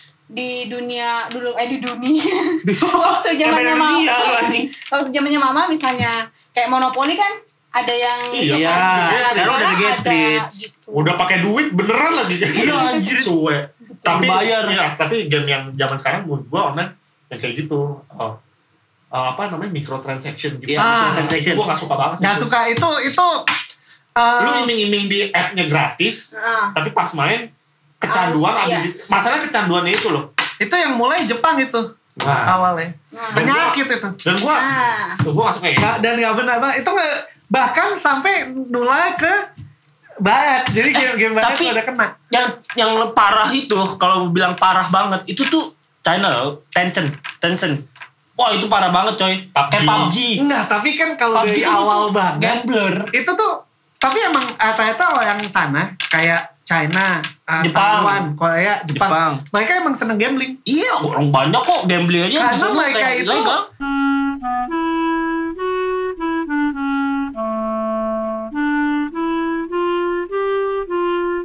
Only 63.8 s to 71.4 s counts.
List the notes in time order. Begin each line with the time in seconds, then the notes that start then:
63.80 C#4
64.40 B3
64.68 E4
65.55 F#4
66.17 E4
66.46 D4
66.72 C#4
67.34 A3
68.51 D4
69.11 E4
69.68 F4
70.29 G4
70.86 F4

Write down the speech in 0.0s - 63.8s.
Di dunia dulu eh di dunia waktu zamannya mama waktu zamannya mama misalnya kayak monopoli kan ada yang Iya, kan, sekarang ada- udah Getrich. gitu. Udah pakai duit beneran lagi. Iya, anjir. Suwe. Tapi Bayar. Iya, tapi game yang zaman sekarang menurut gue online yang kayak gitu. Oh, uh, apa namanya microtransaction gitu. Iya, microtransaction. Gue gak suka banget. Nggak itu. suka itu itu uh, Lu iming-iming di app-nya gratis, Ah. tapi pas main kecanduan Harus, abis itu. Masalah kecanduannya itu loh. itu yang mulai Jepang itu Nah, awalnya. Nah. Penyakit itu. dan gue Nah. gue gak suka ya. Nggak, dan nggak benar banget. Itu nggak bahkan sampai nular ke barat. Jadi game-game barat tapi- tuh udah kena. yang yang parah itu kalau bilang parah banget itu tuh China loh Tencent Tencent wah itu parah banget coy PUBG. kayak PUBG Enggak, tapi kan kalau dari awal banget gambler itu tuh tapi emang ternyata orang sana kayak China, ah, Jepang. Taiwan, Korea, Jepang, Jepang. mereka emang seneng gambling. iya orang banyak kok gambling aja Karena mereka itu-